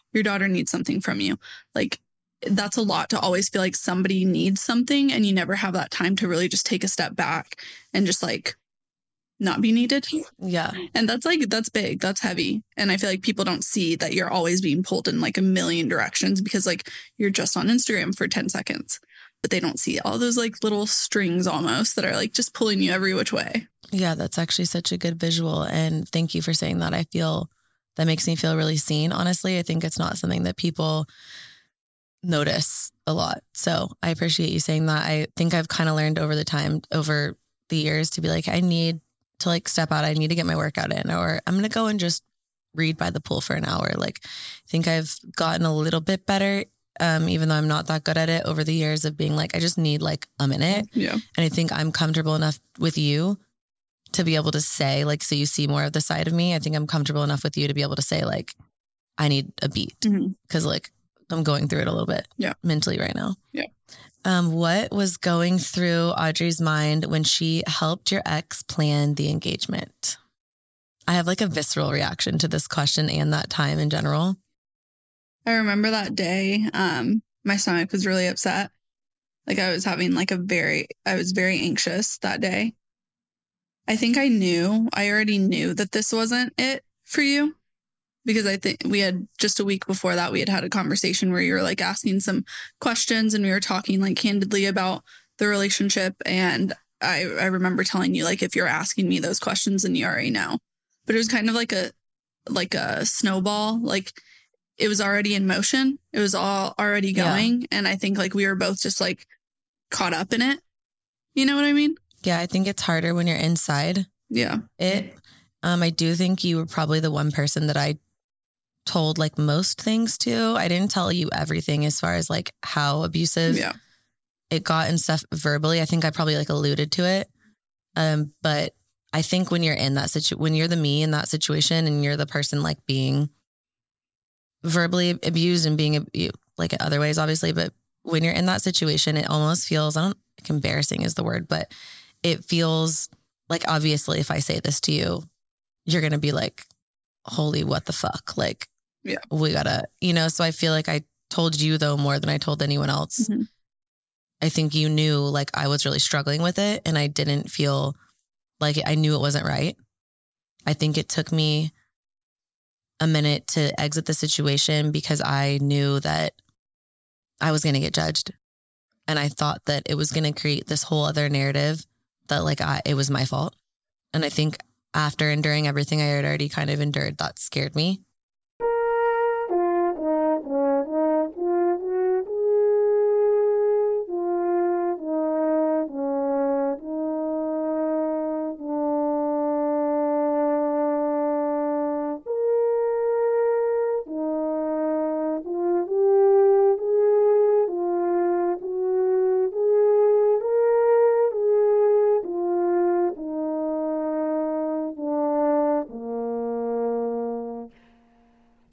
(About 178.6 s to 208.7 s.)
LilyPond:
\new Staff \with { instrumentName = "horn" } { \time 4/4 \tempo 4 = 66 ais'4 f'8 dis'8 cis'8 dis'8 f'8 fis'8 | gis'2 f'4 dis'4 | cis'4 dis'2 d'4~ | d'2. ais'4~ |
ais'4 dis'4. f'8 g'4 | gis'4 f'4 fis'4 gis'4 | ais'4 gis'4 f'4 dis'4~ | dis'4 d'4 ais2 | }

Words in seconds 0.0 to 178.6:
your daughter needs something from you. Like that's a lot to always feel like somebody needs something and you never have that time to really just take a step back and just like not be needed. Yeah. And that's like, that's big. That's heavy. And I feel like people don't see that you're always being pulled in like a million directions because like you're just on Instagram for 10 seconds, but they don't see all those like little strings almost that are like just pulling you every which way. Yeah. That's actually such a good visual. And thank you for saying that. I feel that makes me feel really seen. Honestly, I think it's not something that people notice a lot. So I appreciate you saying that. I think I've kind of learned over the time, over the years to be like, I need to like step out. I need to get my workout in, or I'm going to go and just read by the pool for an hour. Like, I think I've gotten a little bit better. Um, even though I'm not that good at it over the years of being like, I just need like a minute. Yeah. And I think I'm comfortable enough with you to be able to say, like, so you see more of the side of me. I think I'm comfortable enough with you to be able to say, like, I need a beat. Mm-hmm. Cause like I'm going through it a little bit yeah. mentally right now. Yeah. Um, what was going through Audrey's mind when she helped your ex plan the engagement? I have like a visceral reaction to this question and that time in general. I remember that day. Um, my stomach was really upset. Like I was having like a very, I was very anxious that day. I think I knew, I already knew that this wasn't it for you because I think we had just a week before that, we had had a conversation where you were like asking some questions and we were talking like candidly about the relationship. And I, I remember telling you, like, if you're asking me those questions, then you already know. But it was kind of like a, like a snowball. Like it was already in motion. It was all already going. Yeah. And I think like we were both just like caught up in it. You know what I mean? Yeah. I think it's harder when you're inside. Yeah. It, um, I do think you were probably the one person that I told like most things to. I didn't tell you everything as far as like how abusive yeah. it got and stuff verbally. I think I probably like alluded to it. Um, but I think when you're in that situation, when you're the me in that situation and you're the person like being verbally abused and being abused, like other ways, obviously, but when you're in that situation, it almost feels, I don't, like embarrassing is the word, but it feels like obviously if I say this to you, you're going to be like, holy, what the fuck? Like, yeah, we gotta, you know, so I feel like I told you though more than I told anyone else. Mm-hmm. I think you knew like I was really struggling with it and I didn't feel like I knew it wasn't right. I think it took me a minute to exit the situation because I knew that I was going to get judged. And I thought that it was going to create this whole other narrative that like I, it was my fault. And I think after enduring everything I had already kind of endured, that scared me.